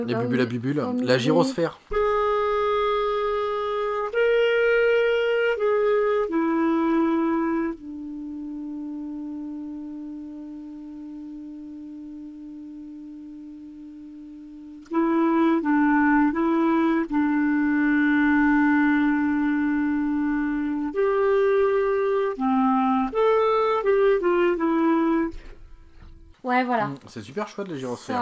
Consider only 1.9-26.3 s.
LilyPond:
\new Staff \with { instrumentName = "clarinet" } { \time 4/4 \tempo 4 = 82 gis'2. ais'4~ | ais'4 gis'4 e'2 | d'1~ | d'1~ |
d'4.~ d'16 e'4 d'4 e'16~ | e'8. d'2.~ d'16~ | d'2 g'2 | c'4 a'4 g'8 f'8 e'4 | }